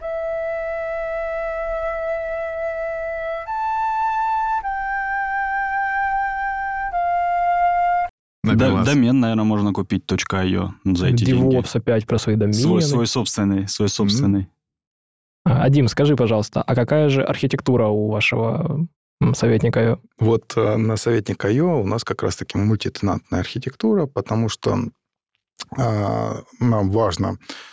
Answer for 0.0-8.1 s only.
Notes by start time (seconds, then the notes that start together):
0.00 E5
3.46 A5
4.62 G5
6.91 F5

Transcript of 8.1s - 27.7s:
На да, домен, наверное, можно купить .io за эти DevOps деньги. опять про свои домены. Свой, свой собственный, свой собственный. Mm-hmm. Адим, скажи, пожалуйста, а какая же архитектура у вашего советника IO? Вот э, на советник IO у нас как раз-таки мультитенантная архитектура, потому что а, нам важно,